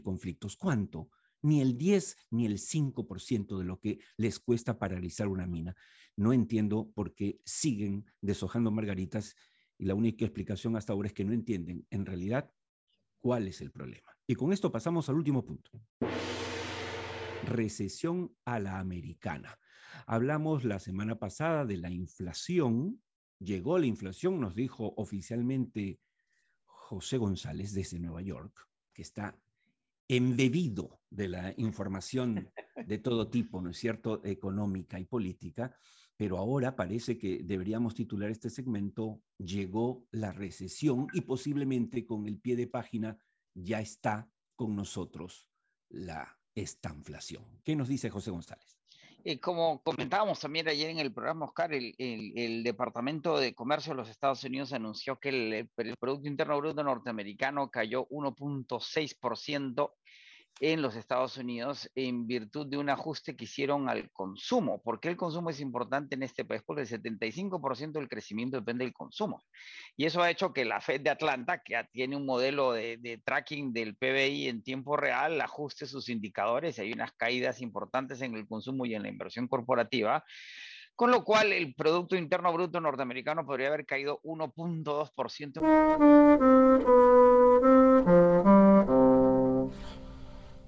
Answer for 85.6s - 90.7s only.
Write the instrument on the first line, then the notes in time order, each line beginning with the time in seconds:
bassoon
85.60 D#4
85.98 D4
86.38 C4
86.84 B3
87.60 C4
88.05 F3
88.42 G3
88.85 C3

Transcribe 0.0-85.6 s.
conflictos. ¿Cuánto? Ni el 10 ni el 5% de lo que les cuesta paralizar una mina. No entiendo por qué siguen deshojando margaritas y la única explicación hasta ahora es que no entienden en realidad cuál es el problema. Y con esto pasamos al último punto. Recesión a la americana. Hablamos la semana pasada de la inflación llegó la inflación, nos dijo oficialmente José González desde Nueva York, que está embebido de la información de todo tipo, ¿no es cierto?, económica y política, pero ahora parece que deberíamos titular este segmento Llegó la recesión y posiblemente con el pie de página ya está con nosotros la estanflación. ¿Qué nos dice José González? Eh, como comentábamos también ayer en el programa, Oscar, el, Departamento de Comercio de los Estados Unidos anunció que el, el Producto Interno Bruto norteamericano cayó 1.6% en los Estados Unidos en virtud de un ajuste que hicieron al consumo. ¿Por qué el consumo es importante en este país? Porque el 75% del crecimiento depende del consumo. Y eso ha hecho que la Fed de Atlanta, que tiene un modelo de, tracking del PBI en tiempo real, ajuste sus indicadores hay unas caídas importantes en el consumo y en la inversión corporativa. Con lo cual, el Producto Interno Bruto norteamericano podría haber caído 1.2%